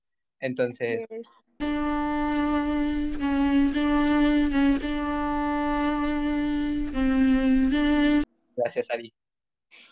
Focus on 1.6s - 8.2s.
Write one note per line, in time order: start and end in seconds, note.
1.60 3.19 D4
3.19 3.72 C#4
3.74 4.51 D4
4.51 4.77 C#4
4.81 6.93 D4
6.93 7.71 C4
7.71 8.24 D4